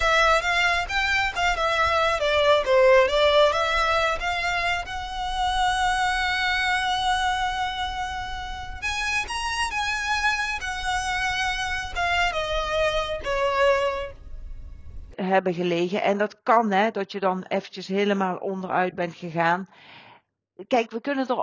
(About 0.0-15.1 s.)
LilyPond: \new Staff \with { instrumentName = "violin" } { \time 4/4 \tempo 4 = 136 e''4 f''4 g''4 f''8 e''8~ | e''4 d''4 c''4 d''4 | e''4. f''4. fis''4~ | fis''1~ |
fis''1 | gis''4 ais''4 gis''2 | fis''2. f''4 | dis''2 cis''2 | }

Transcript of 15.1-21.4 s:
hebben gelegen. En dat kan, hè, dat je dan eventjes helemaal onderuit bent gegaan. Kijk, we kunnen er